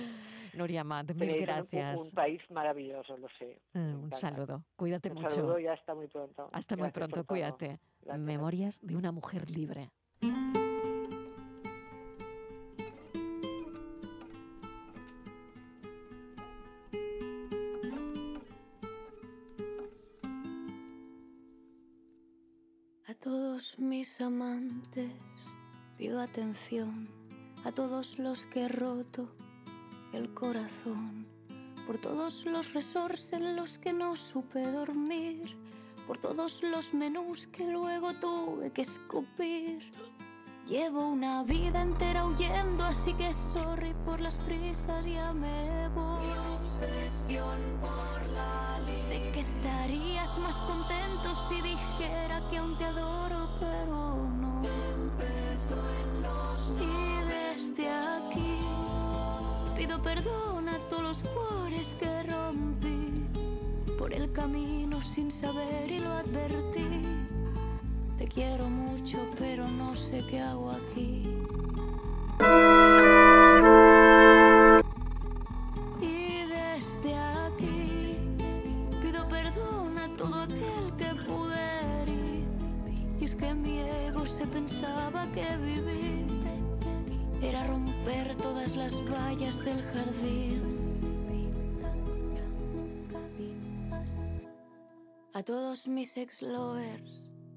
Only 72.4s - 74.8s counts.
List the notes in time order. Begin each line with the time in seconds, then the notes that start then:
72.40 G#3 E4 B4 E5
73.02 D5
73.60 A3 A4 C5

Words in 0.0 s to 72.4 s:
Nuria Amat, mil un- gracias. Un, país maravilloso, lo sé. Eh, Un saludo. Cuídate Un mucho. saludo y hasta muy pronto. Hasta muy Gracias pronto, cuídate. Gracias. Memorias de una mujer libre. Todos mis amantes pido atención, a todos los que he roto el corazón, por todos los resorts en los que no supe dormir, por todos los menús que luego tuve que escupir. Llevo una vida entera huyendo, así que sorry por las prisas, ya me voy. Sé que estarías más contento si dijera que aún te adoro, pero no. Empezó en los Y desde aquí pido perdón a todos los cuores que rompí por el camino sin saber y lo advertí. Te quiero mucho, pero no sé qué hago aquí.